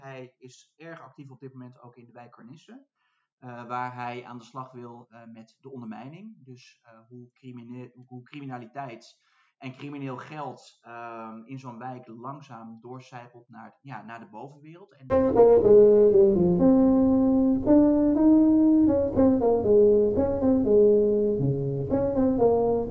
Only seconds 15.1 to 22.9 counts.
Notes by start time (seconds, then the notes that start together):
15.10 C4
15.35 A#3
15.63 G#3
16.12 G3
16.35 F3
16.59 C4
17.66 D4
18.15 D#4
18.87 C#4
19.15 C4
19.40 A#3
19.63 G#3
20.16 C#4
20.41 C4
20.64 G#3
21.39 C#3
21.90 C#4
22.15 C4
22.38 A#3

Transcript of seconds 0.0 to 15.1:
Hij is erg actief op dit moment ook in de wijk Carnisse. Uh, waar hij aan de slag wil uh, met de ondermijning. Dus hoe, hoe criminaliteit en crimineel geld um, in zo'n wijk langzaam doorcijpelt naar, ja, naar de bovenwereld en